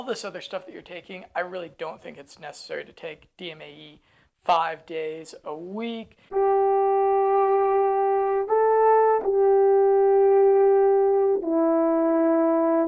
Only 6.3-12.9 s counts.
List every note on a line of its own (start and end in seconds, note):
6.31 8.48 G4
8.48 9.21 A4
9.23 11.42 G4
11.42 12.88 E4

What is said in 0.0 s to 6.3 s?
this other stuff that you're taking, I really don't think it's necessary to take DMAE five days a week.